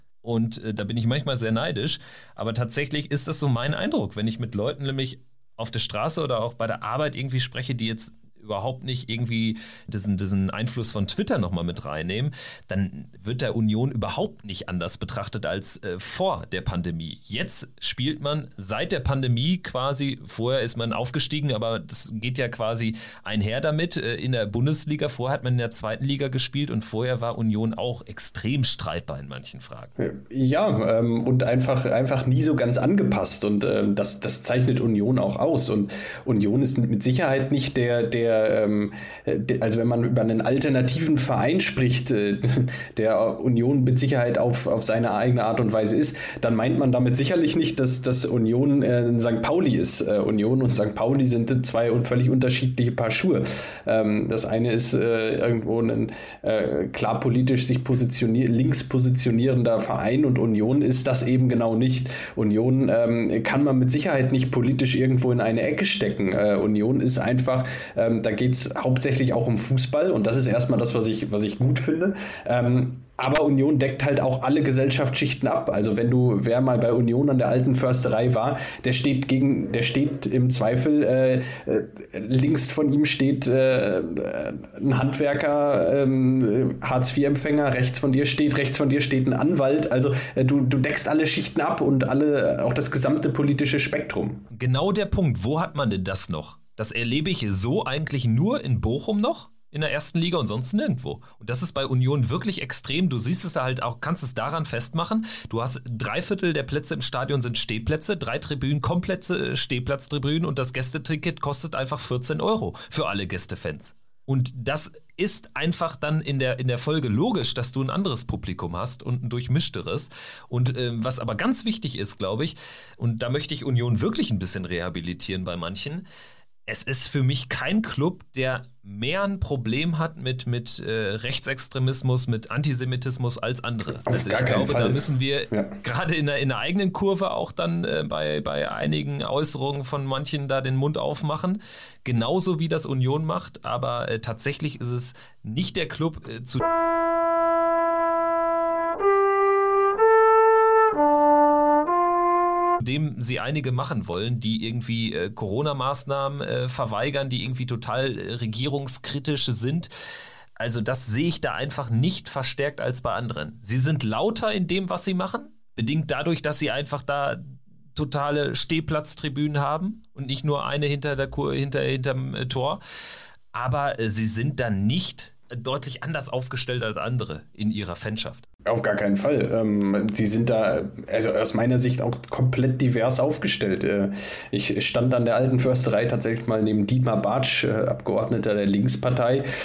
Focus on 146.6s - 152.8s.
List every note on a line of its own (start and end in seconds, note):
146.60 148.98 E4
148.99 149.95 G4
149.97 150.92 A4
150.93 151.86 D4
151.86 152.80 F4